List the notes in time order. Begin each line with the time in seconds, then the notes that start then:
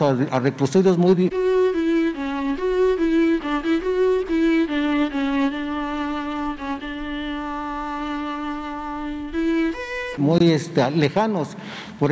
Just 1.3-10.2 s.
1.31 F#4
1.73 E4
2.14 C#4
2.57 F#4
2.97 E4
3.42 D4
3.63 E4
3.81 F#4
4.28 E4
4.68 D4
5.10 C#4
5.50 D4
6.58 C#4
6.80 D4
9.33 E4
9.73 B4